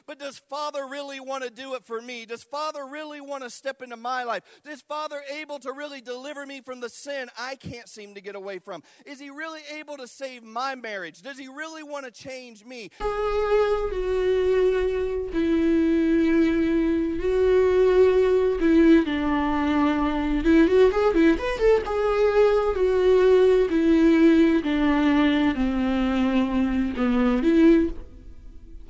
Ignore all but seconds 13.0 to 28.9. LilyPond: \new Staff \with { instrumentName = "viola" } { \time 4/4 \tempo 4 = 129 gis'2 fis'2~ | fis'4 e'2.~ | e'4 fis'2. | e'4 d'2. |
e'8 fis'8 gis'8 e'8 b'8 a'8 gis'4~ | gis'4 fis'2 e'4~ | e'4 d'2 c'4~ | c'2 b4 e'4 | }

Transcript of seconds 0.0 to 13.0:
But does Father really want to do it for me? Does Father really want to step into my life? Is Father able to really deliver me from the sin I can't seem to get away from? Is he really able to save my marriage? Does he really want to change me?